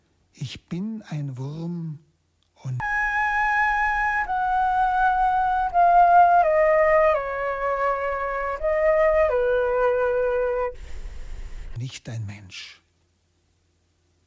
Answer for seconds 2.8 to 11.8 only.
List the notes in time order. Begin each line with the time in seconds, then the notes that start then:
2.80 G#5
4.26 F#5
5.71 F5
6.43 D#5
7.14 C#5
8.59 D#5
9.29 B4